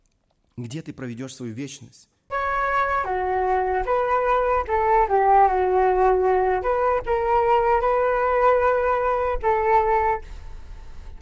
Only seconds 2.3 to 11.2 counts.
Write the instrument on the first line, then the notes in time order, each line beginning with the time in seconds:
flute
2.30 C#5
3.04 F#4
3.85 B4
4.67 A4
5.08 G4
5.48 F#4
6.62 B4
7.05 A#4
7.80 B4
9.42 A4